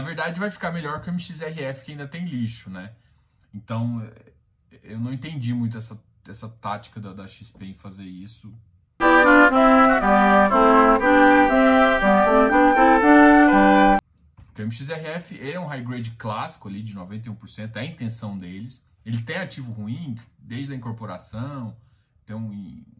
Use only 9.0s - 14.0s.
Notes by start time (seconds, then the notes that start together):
9.00 B3 E4 G4 D5
9.23 D4 F4
9.48 C4 E4 E5
9.88 F#4
9.98 G3 B3 G4 D5
10.49 A3 C4 E4 C5
10.99 B3 D4 G4 G5
11.49 C4 E5
12.01 G3 B3 D5
12.24 A3 C4
12.49 B3 D4 G5
12.75 C4 E4 A4
13.01 D4 F#5
13.46 G3 B4 G5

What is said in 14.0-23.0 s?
Porque o MXRF é um high grade clássico ali de 91%, é a intenção deles. Ele tem ativo ruim desde a incorporação um